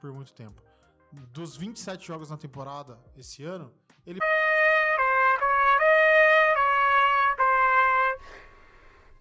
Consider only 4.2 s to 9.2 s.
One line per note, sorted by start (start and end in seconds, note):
4.20 4.97 D#5
4.97 5.37 C5
5.40 5.79 C#5
5.79 6.55 D#5
6.55 7.35 C#5
7.38 8.18 C5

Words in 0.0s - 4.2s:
por muito tempo. Dos 27 jogos na temporada esse ano, ele